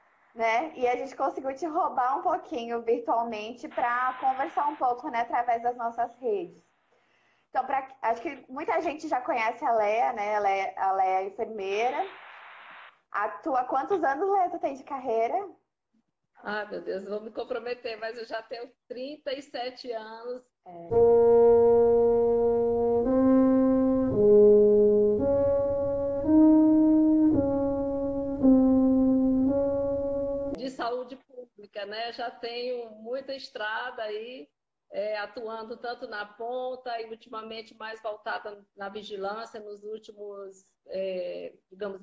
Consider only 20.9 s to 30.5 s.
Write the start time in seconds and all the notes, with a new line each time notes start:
20.90 A#3
23.04 C4
24.11 G#3
25.18 C#4
26.24 D#4
27.33 C#4
28.41 C4
29.46 C#4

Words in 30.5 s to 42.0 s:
de saúde pública, né? Já tenho muita estrada aí, é, atuando tanto na ponta e ultimamente mais voltada na vigilância nos últimos, é, digamos,